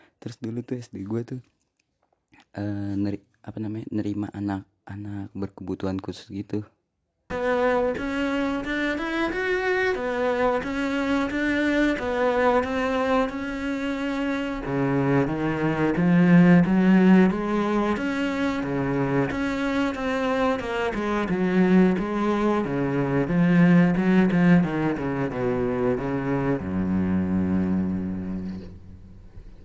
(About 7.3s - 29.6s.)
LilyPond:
\new Staff \with { instrumentName = "cello" } { \time 4/4 \tempo 4 = 90 b4 cis'4 d'8 e'8 fis'4 | b4 cis'4 d'4 b4 | c'4 cis'2 cis4 | dis4 f4 fis4 gis4 |
cis'4 cis4 cis'4 c'4 | ais8 gis8 fis4 gis4 cis4 | f4 fis8 f8 dis8 cis8 b,4 | cis4 fis,2. | }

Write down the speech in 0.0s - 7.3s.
terus dulu tuh SD gue tuh uh, neri apa namanya nerima anak-anak berkebutuhan khusus gitu.